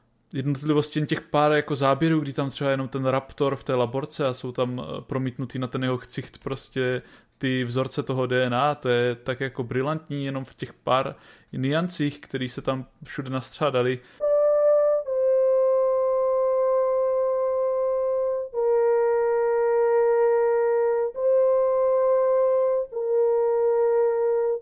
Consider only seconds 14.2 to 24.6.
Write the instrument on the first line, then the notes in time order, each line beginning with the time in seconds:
horn
14.20 D5
15.05 C5
18.53 A#4
21.14 C5
22.92 A#4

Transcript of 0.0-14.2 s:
jednotlivosti těch pár jako záběrů, kdy tam třeba jenom ten raptor v té laborce a jsou tam eh, promítnutý na ten jeho ksicht prostě ty vzorce toho DNA, to je tak jako brilantní jenom v těch pár niancích, který se tam všude nastřádali,